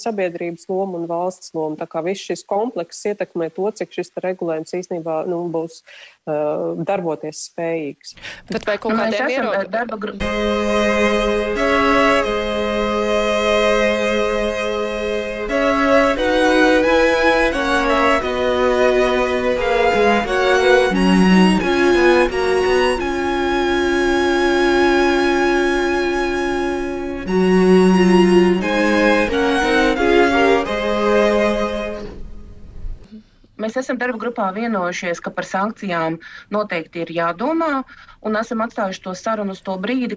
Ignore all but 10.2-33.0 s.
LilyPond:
<<
  \new Staff \with { instrumentName = "violin" } { \time 4/4 \tempo 4 = 88 dis''2 e''4 dis''4~ | dis''2.~ dis''8. e''16~ | e''8. fis''4 gis''4 fis''8 e''8 dis''16~ | dis''4.~ dis''16 f''4 fis''4 ais''16~ |
ais''8. gis''4 ais''4 gis''4~ gis''16~ | gis''1~ | gis''4 ais''2 gis''4 | fis''4 f''4 dis''2 | }
  \new Staff \with { instrumentName = "violin" } { \time 4/4 c''2 cis''4 c''4~ | c''2.~ c''8. cis''16~ | cis''8. b'2 cis''4 b'16~ | b'2~ b'8. cis''8 b'8 cis''16~ |
cis''1~ | cis''1~ | cis''2. c''4 | ais'4 gis'8 ais'8 c''2 | }
  \new Staff \with { instrumentName = "viola" } { \time 4/4 gis'1~ | gis'1~ | gis'8. fis'4 e'4 cis'4 fis'16~ | fis'4.~ fis'16 gis'4 fis'4 cis'16~ |
cis'16 dis'8 f'4 fis'4 f'4~ f'16~ | f'1~ | f'4 fis'4 f'4 dis'4 | cis'8 dis'8 f'8 g'8 gis'2 | }
  \new Staff \with { instrumentName = "cello" } { \time 4/4 gis2 cis'4 gis4~ | gis2.~ gis8. cis'16~ | cis'8. dis'4 e'4 ais4 b16~ | b4.~ b16 ais8 gis8 ais4 fis16~ |
fis8. cis'8 b8 ais8 b8 cis'4~ cis'16~ | cis'1~ | cis'4 fis2 gis4 | ais8 c'8 cis'4 gis2 | }
>>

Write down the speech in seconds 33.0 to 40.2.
Mhm. Mēs esam darba grupā vienojušies, ka par sankcijām noteikti ir jādomā, un esam atstājuši to sarunu uz to brīdi,